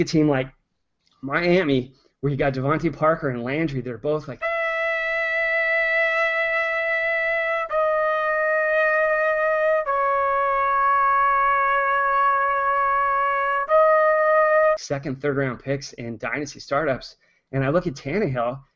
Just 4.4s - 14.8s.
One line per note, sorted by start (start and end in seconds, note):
4.41 7.68 E5
7.69 9.85 D#5
9.85 13.67 C#5
13.68 14.77 D#5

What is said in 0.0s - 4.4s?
team like Miami, where you got DeVante Parker and Landry, they're both like